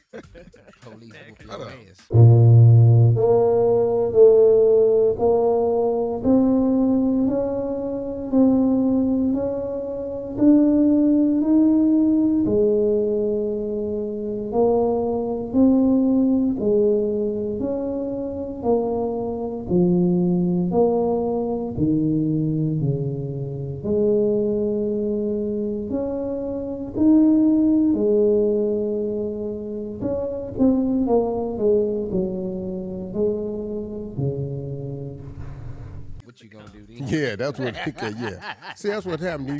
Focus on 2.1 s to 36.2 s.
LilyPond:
\new Staff \with { instrumentName = "tuba" } { \time 4/4 \tempo 4 = 58 ais,4 ais4 a4 ais4 | c'4 cis'4 c'4 cis'4 | d'4 dis'4 gis2 | ais4 c'4 gis4 cis'4 |
ais4 f4 ais4 dis4 | cis4 gis2 cis'4 | dis'4 gis2 cis'8 c'8 | ais8 gis8 fis4 gis4 cis4 | }